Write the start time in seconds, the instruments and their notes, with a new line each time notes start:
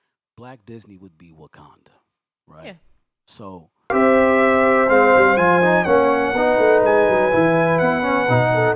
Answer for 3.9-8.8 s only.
3.90 tuba C4, trombone G4, horn C5, trumpet E5
4.88 tuba G#3, trombone C4, trumpet F5
5.16 tuba G3
5.36 tuba F3, trombone F4, trumpet G#5
5.61 trombone D#4
5.84 tuba A#3, trombone C#4, horn C#5, trumpet F#5
6.33 tuba B3, trombone D#4, horn B4
6.58 tuba A3
6.82 tuba G#3, trumpet G#5
7.08 tuba F#3
7.31 tuba E3, trombone E4
7.78 tuba B3, trumpet F#5
8.02 trombone C#4
8.28 tuba B2, trombone D#4
8.53 horn A4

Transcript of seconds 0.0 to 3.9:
Black Disney would be Wakanda, right? Yeah. So